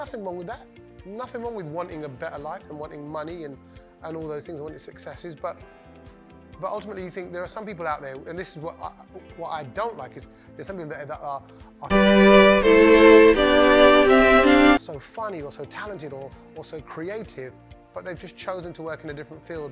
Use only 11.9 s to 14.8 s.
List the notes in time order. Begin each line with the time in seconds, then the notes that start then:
11.90 G3 G4 B4 D5
12.62 A3 E4 A4 C5
13.34 B3 D4 G4 D5
14.05 C4 E5
14.43 D4 F5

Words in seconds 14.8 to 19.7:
so funny or so talented or, or so creative, but they've just chosen to work in a different field